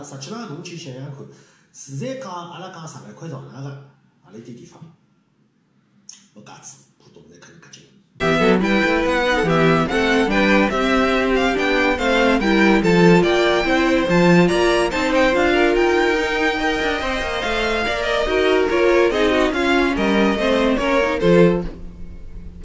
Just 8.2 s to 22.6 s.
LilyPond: <<
  \new Staff \with { instrumentName = "violin" } { \time 4/4 \tempo 4 = 143 e''4 g''4 fis''4 e''4 | fis''4 g''4 e''4. f''8 | g''4 f''4 g''4 a''4 | g''2 a''4 ais''4 |
a''8 g''8 f''4 g''2~ | g''2 f''4. dis''8~ | dis''4 cis''4 dis''4 f''4 | dis''2 cis''4 c''4 | }
  \new Staff \with { instrumentName = "violin" } { \time 4/4 g'8 a'8 b'4.~ b'16 a'16 g'4 | a'4 b'4 g'2~ | g'4 c''4 ais'4 a'4 | d''4 c''2 d''4 |
c''4. ais'2~ ais'8 | dis''2. d''4 | ais'2 gis'8 fis'8 f'4 | ais'4 c''4 ais'4 a'4 | }
  \new Staff \with { instrumentName = "viola" } { \time 4/4 b4 e'4. dis'8 b4 | c'4 d'4 c'2 | d'4 c'4 e'4 f'4~ | f'4 e'4 f'2 |
dis'4 f'2 dis'4 | ais'4 c''2 ais'4 | fis'4 f'4 dis'4 cis'4~ | cis'4 c'4 cis'8 dis'8 f'4 | }
  \new Staff \with { instrumentName = "cello" } { \time 4/4 e8 fis8 g8 a8 b4 e4 | a4 g4 c'2 | b4 a4 g4 f4 | ais4 c'4 f4 ais4 |
c'4 d'4 dis'2~ | dis'8 d'8 c'8 ais8 a4 ais4 | dis'4 ais4 c'4 cis'4 | g4 a4 ais4 f4 | }
>>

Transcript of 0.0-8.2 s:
实际上，侬去想想看，现在讲阿拉讲十万块造上个何里点地方？陆家嘴、浦东侪肯定搿近。